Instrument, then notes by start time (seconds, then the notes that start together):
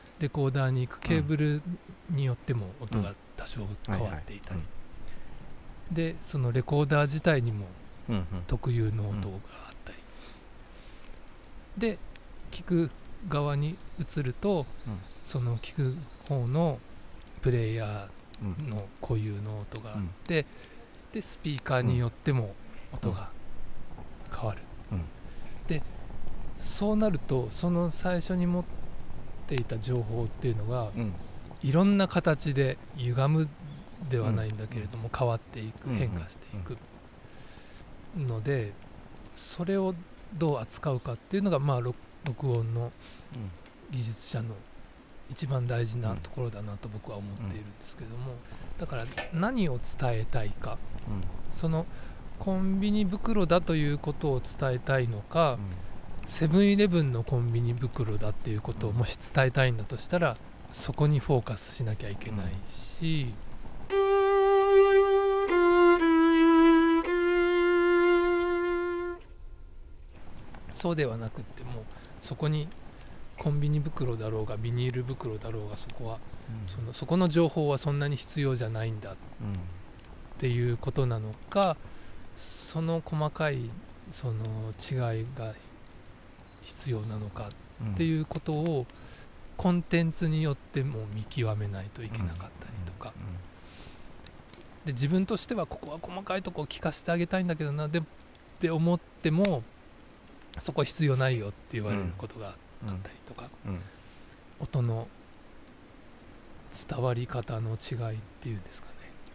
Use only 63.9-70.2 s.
violin
63.90 G4
65.49 F4
66.00 E4
67.05 F4